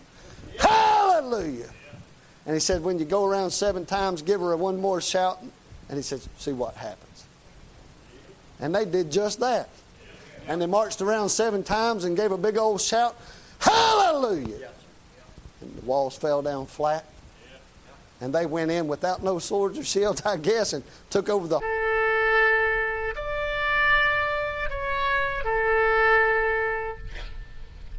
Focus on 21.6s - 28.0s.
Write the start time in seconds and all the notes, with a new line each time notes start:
21.60 A4
23.15 D5
24.69 C#5
25.44 A4